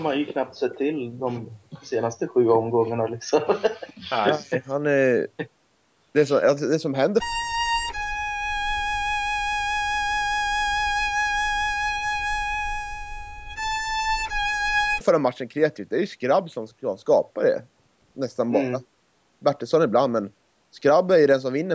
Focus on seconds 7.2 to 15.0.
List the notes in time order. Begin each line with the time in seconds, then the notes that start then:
7.20 A#5
7.93 G#5
13.56 A5
14.29 G#5